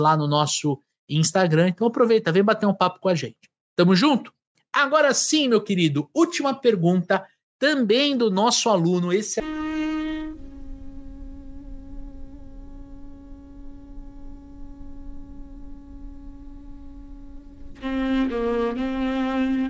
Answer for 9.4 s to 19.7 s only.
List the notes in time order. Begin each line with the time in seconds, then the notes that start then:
9.40 D#4
10.32 C#4
17.82 C4
18.30 A#3
18.76 C4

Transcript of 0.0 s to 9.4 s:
lá no nosso Instagram. Então aproveita, vem bater um papo com a gente. Tamo junto? Agora sim, meu querido, última pergunta também do nosso aluno. Esse